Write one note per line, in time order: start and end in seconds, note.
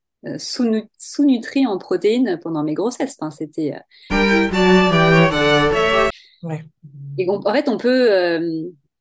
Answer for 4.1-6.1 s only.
4.10 4.50 G3
4.10 4.28 D4
4.10 4.50 A#4
4.10 4.51 G5
4.30 4.50 E4
4.50 4.90 F#3
4.50 4.89 F#4
4.50 5.12 D5
4.50 4.92 A5
4.89 5.30 E3
4.89 5.29 G4
4.89 5.30 G5
5.12 5.31 C#5
5.30 5.71 D3
5.30 5.91 A4
5.30 5.71 D5
5.30 5.71 F#5
5.71 6.10 A3
5.71 6.10 C#5
5.71 6.10 E5
5.91 6.10 G4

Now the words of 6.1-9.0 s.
Ouais. et on- en fait, on peut euh,